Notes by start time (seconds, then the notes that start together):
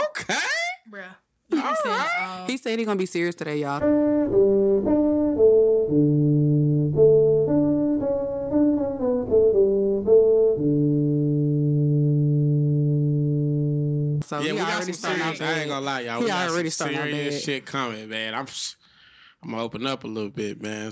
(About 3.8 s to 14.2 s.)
3.80 D4
4.31 G3
4.85 D4
5.36 A3
5.88 D3
6.95 A3
7.47 D4
8.00 C#4
8.50 D4
8.76 C#4
8.99 B3
9.29 A3
9.52 G3
10.05 A3
10.57 D3